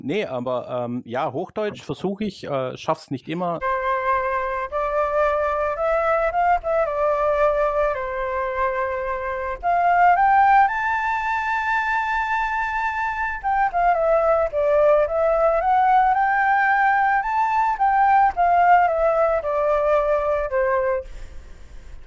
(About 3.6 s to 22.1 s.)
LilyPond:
\new Staff \with { instrumentName = "flute" } { \time 4/4 \tempo 4 = 110 c''2 d''2 | e''4 f''8 e''8 d''2 | c''2. f''4 | g''4 a''2.~ |
a''2 g''8 f''8 e''4 | d''4 e''4 fis''4 g''4~ | g''4 a''4 g''4 f''4 | e''4 d''2 c''4 | }